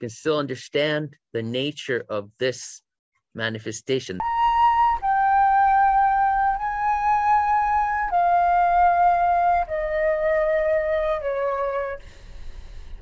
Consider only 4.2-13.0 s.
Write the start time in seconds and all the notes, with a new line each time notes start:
4.20 A#5
5.01 G5
6.56 G#5
8.10 F5
9.67 D#5
11.21 C#5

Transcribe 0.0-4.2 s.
can still understand the nature of this manifestation